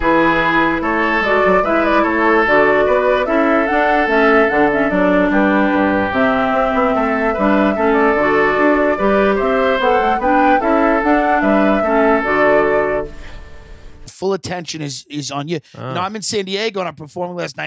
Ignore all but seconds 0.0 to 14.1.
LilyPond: <<
  \new Staff \with { instrumentName = "flute" } { \time 4/4 \tempo 4 = 147 b'2 cis''4 d''4 | e''8 d''8 cis''4 d''2 | e''4 fis''4 e''4 fis''8 e''8 | d''4 b'2 e''4~ |
e''2.~ e''8 d''8~ | d''2. e''4 | fis''4 g''4 e''4 fis''4 | e''2 d''2 | }
  \new Staff \with { instrumentName = "oboe" } { \time 4/4 gis'2 a'2 | b'4 a'2 b'4 | a'1~ | a'4 g'2.~ |
g'4 a'4 b'4 a'4~ | a'2 b'4 c''4~ | c''4 b'4 a'2 | b'4 a'2. | }
  \new Staff \with { instrumentName = "clarinet" } { \time 4/4 e'2. fis'4 | e'2 fis'2 | e'4 d'4 cis'4 d'8 cis'8 | d'2. c'4~ |
c'2 d'4 cis'4 | fis'2 g'2 | a'4 d'4 e'4 d'4~ | d'4 cis'4 fis'2 | }
  \new Staff \with { instrumentName = "bassoon" } { \time 4/4 e2 a4 gis8 fis8 | gis4 a4 d4 b4 | cis'4 d'4 a4 d4 | fis4 g4 g,4 c4 |
c'8 b8 a4 g4 a4 | d4 d'4 g4 c'4 | b8 a8 b4 cis'4 d'4 | g4 a4 d2 | }
>>